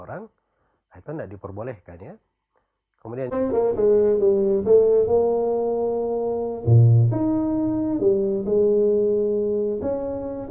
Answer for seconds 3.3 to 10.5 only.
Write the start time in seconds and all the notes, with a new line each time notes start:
3.31 C4
3.52 A#3
3.76 G#3
4.19 G3
4.65 A3
5.07 A#3
6.65 A#2
7.11 D#4
8.00 G3
8.45 G#3
9.81 C#4